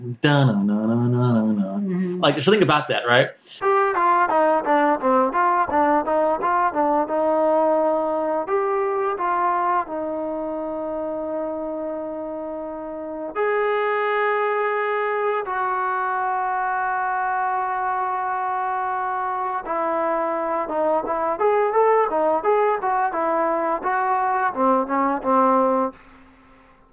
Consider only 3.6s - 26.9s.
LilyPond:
\new Staff \with { instrumentName = "trombone" } { \time 4/4 \tempo 4 = 86 g'8 f'8 dis'8 d'8 c'8 f'8 d'8 dis'8 | f'8 d'8 dis'2 g'4 | f'4 dis'2.~ | dis'2 gis'2~ |
gis'4 fis'2.~ | fis'2. e'4~ | e'8 dis'8 e'8 gis'8 a'8 dis'8 gis'8 fis'8 | e'4 fis'4 c'8 cis'8 c'4 | }